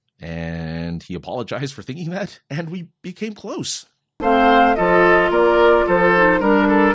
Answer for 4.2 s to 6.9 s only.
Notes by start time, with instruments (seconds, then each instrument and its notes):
4.20 bassoon A3, clarinet C4, oboe C5, flute F5
4.75 bassoon F3, clarinet F4, oboe A4, flute D#5
5.29 bassoon A#3, oboe A#4, flute D5
5.86 bassoon F3, oboe A4, flute C5
6.16 clarinet D#4
6.39 bassoon G3, clarinet D4, oboe A#4, flute A#4
6.68 oboe A4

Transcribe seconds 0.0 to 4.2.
And he apologized for thinking that. And we became close.